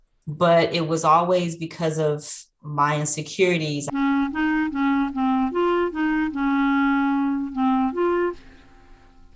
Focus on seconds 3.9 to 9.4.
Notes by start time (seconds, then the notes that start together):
3.90 C#4
4.31 D#4
4.70 C#4
5.12 C4
5.51 F4
5.91 D#4
6.31 C#4
7.52 C4
7.92 F4